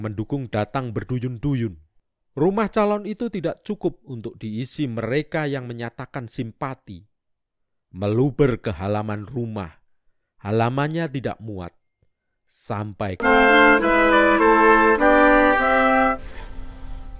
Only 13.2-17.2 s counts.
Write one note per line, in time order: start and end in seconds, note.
13.20 13.80 A3
13.20 13.48 C4
13.20 13.81 C5
13.20 13.81 F5
13.48 13.78 D4
13.78 14.38 G#3
13.78 14.96 E4
13.78 14.39 B4
13.78 14.11 E5
14.11 14.39 D5
14.38 14.97 A3
14.38 14.98 A4
14.38 14.98 C5
14.96 15.56 B3
14.96 15.55 D4
14.96 16.18 G4
14.96 15.58 D5
15.56 16.15 C4
15.56 16.16 C4
15.56 16.20 E5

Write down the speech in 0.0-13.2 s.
mendukung datang berduyun-duyun. Rumah calon itu tidak cukup untuk diisi mereka yang menyatakan simpati. Meluber ke halaman rumah, halamannya tidak muat. Sampai